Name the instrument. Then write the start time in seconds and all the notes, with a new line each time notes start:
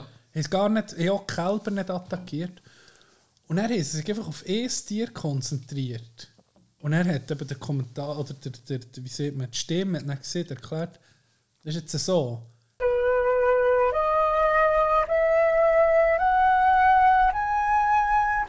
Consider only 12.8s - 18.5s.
flute
12.80 B4
13.92 D#5
15.07 E5
16.18 F#5
17.32 G#5